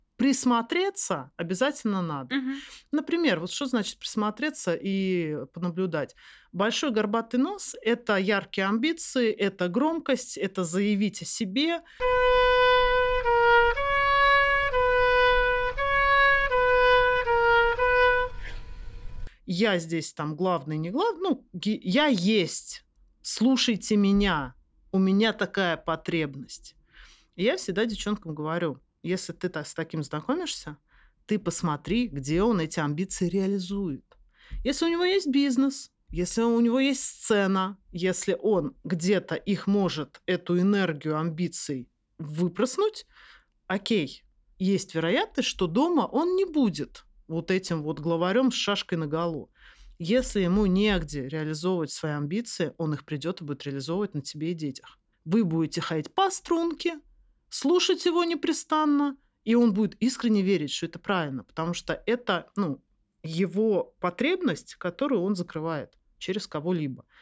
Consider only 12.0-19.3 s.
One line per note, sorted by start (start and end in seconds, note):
12.00 13.24 B4
13.24 13.74 A#4
13.75 14.72 C#5
14.72 15.72 B4
15.77 16.50 C#5
16.50 17.25 B4
17.25 17.75 A#4
17.77 18.27 B4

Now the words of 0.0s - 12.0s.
присмотреться обязательно надо. Мгм. Например, вот что значит присмотреться и понаблюдать? Большой горбатый нос– это яркие амбиции, это громкость, это заявить о себе.